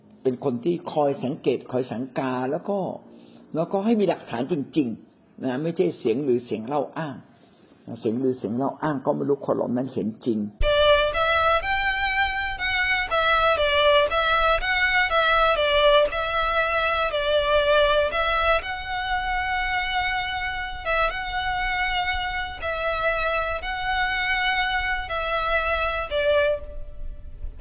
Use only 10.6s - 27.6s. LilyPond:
\new Staff \with { instrumentName = "violin" } { \time 4/4 \tempo 4 = 120 d''4 e''4 g''2 | fis''4 e''4 d''4 e''4 | fis''4 e''4 d''4 e''4~ | e''4 d''2 e''4 |
fis''1~ | fis''8 e''8 fis''2. | e''2 fis''2~ | fis''4 e''2 d''4 | }